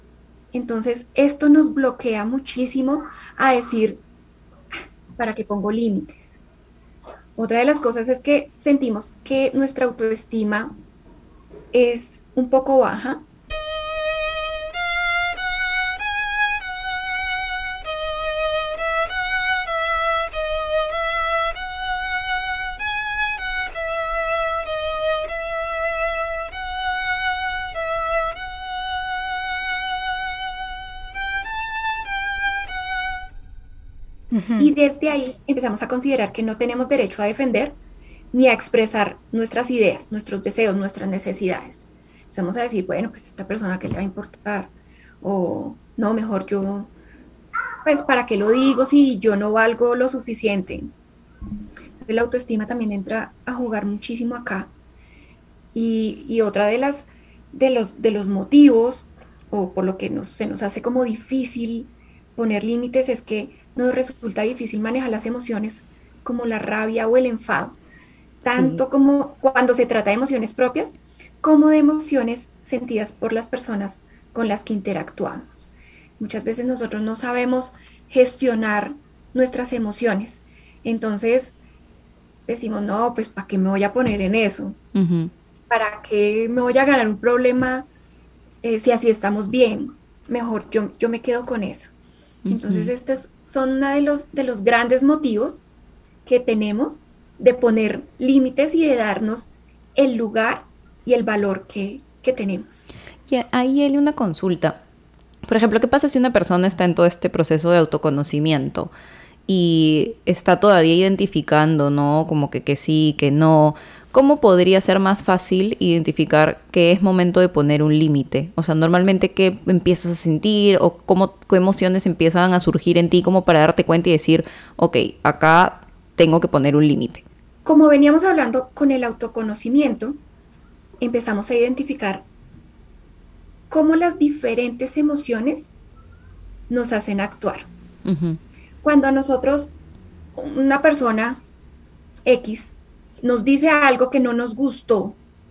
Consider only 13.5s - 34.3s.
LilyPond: \new Staff \with { instrumentName = "violin" } { \time 4/4 \tempo 4 = 97 dis''2 f''4 fis''4 | gis''4 fis''2 dis''4~ | dis''8 e''8 fis''4 e''4 dis''4 | e''4 fis''2 gis''4 |
fis''8 e''4. dis''4 e''4~ | e''4 fis''2 e''4 | fis''1~ | fis''8 g''8 a''4 g''4 fis''4 | }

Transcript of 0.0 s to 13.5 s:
Entonces, esto nos bloquea muchísimo a decir, ¿para qué pongo límites? Otra de las cosas es que sentimos que nuestra autoestima es un poco baja